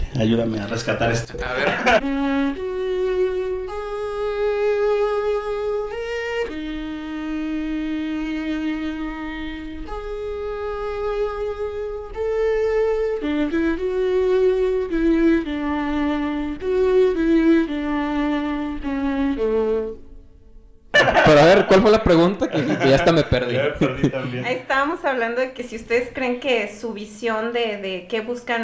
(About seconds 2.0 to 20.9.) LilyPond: \new Staff \with { instrumentName = "viola" } { \time 4/4 \tempo 4 = 107 cis'4 fis'2 gis'4~ | gis'2. ais'4 | dis'1~ | dis'2 gis'2~ |
gis'2 a'2 | d'8 e'8 fis'2 e'4 | d'2 fis'4 e'4 | d'2 cis'4 a4 | }